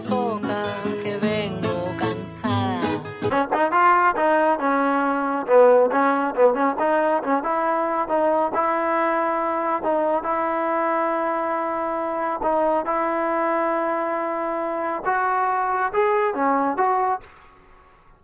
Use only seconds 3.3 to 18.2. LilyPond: \new Staff \with { instrumentName = "trombone" } { \time 4/4 \tempo 4 = 138 cis'8 dis'8 f'4 dis'4 cis'4~ | cis'4 b4 cis'4 b8 cis'8 | dis'4 cis'8 e'4. dis'4 | e'2. dis'4 |
e'1~ | e'4 dis'4 e'2~ | e'2. fis'4~ | fis'4 gis'4 cis'4 fis'4 | }